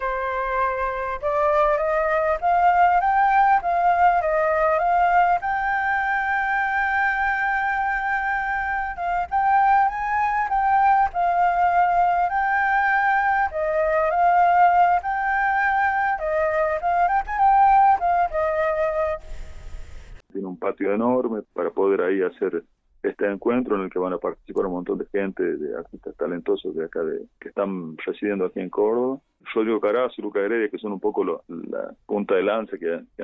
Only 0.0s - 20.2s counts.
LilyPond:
\new Staff \with { instrumentName = "flute" } { \time 4/4 \tempo 4 = 100 c''2 d''4 dis''4 | f''4 g''4 f''4 dis''4 | f''4 g''2.~ | g''2. f''8 g''8~ |
g''8 gis''4 g''4 f''4.~ | f''8 g''2 dis''4 f''8~ | f''4 g''2 dis''4 | f''8 g''16 gis''16 g''4 f''8 dis''4. | }